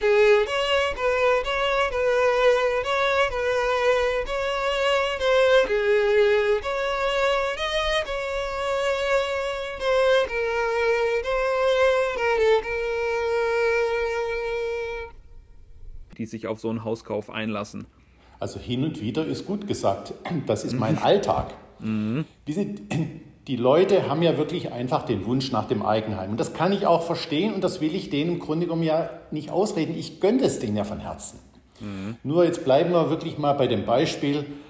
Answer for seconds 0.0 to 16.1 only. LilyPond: \new Staff \with { instrumentName = "violin" } { \time 4/4 \tempo 4 = 127 gis'4 cis''4 b'4 cis''4 | b'2 cis''4 b'4~ | b'4 cis''2 c''4 | gis'2 cis''2 |
dis''4 cis''2.~ | cis''8. c''4 ais'2 c''16~ | c''4.~ c''16 ais'8 a'8 ais'4~ ais'16~ | ais'1 | }